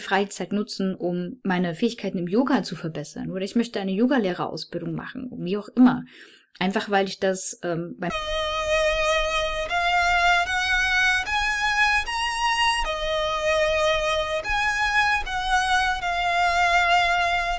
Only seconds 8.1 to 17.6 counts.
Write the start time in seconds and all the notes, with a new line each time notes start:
8.10 D#5
9.69 F5
10.46 F#5
11.26 G#5
12.05 A#5
12.84 D#5
14.44 G#5
15.26 F#5
16.01 F5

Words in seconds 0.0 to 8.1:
Freizeit nutzen, um meine Fähigkeiten im Yoga zu verbessern oder ich möchte eine Yogalehrerausbildung machen, wie auch immer. Einfach weil ich das, ähm, weil